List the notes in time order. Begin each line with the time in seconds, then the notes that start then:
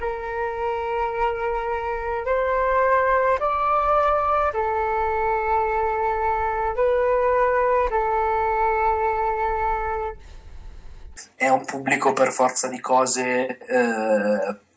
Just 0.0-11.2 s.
0.00 A#4
2.25 C5
3.39 D5
4.53 A4
6.75 B4
7.90 A4